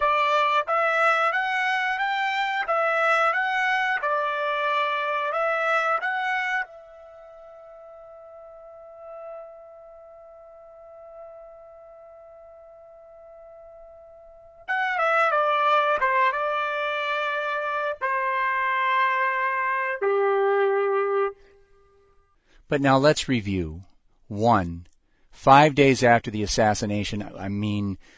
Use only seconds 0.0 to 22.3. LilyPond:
\new Staff \with { instrumentName = "trumpet" } { \time 4/4 \tempo 4 = 90 d''4 e''4 fis''4 g''4 | e''4 fis''4 d''2 | e''4 fis''4 e''2~ | e''1~ |
e''1~ | e''2 fis''8 e''8 d''4 | c''8 d''2~ d''8 c''4~ | c''2 g'2 | }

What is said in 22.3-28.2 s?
But now let's review. 1. Five days after the assassination, I mean